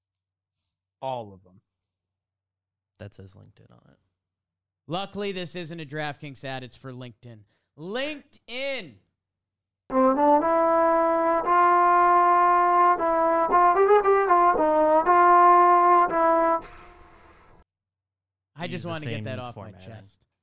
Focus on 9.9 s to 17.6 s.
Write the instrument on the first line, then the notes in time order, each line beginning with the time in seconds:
trombone
9.90 C4
10.15 D4
10.40 E4
11.44 F4
12.98 E4
13.51 F4
13.75 G4
13.87 G#4
14.03 G4
14.28 F4
14.57 D#4
15.05 F4
16.09 E4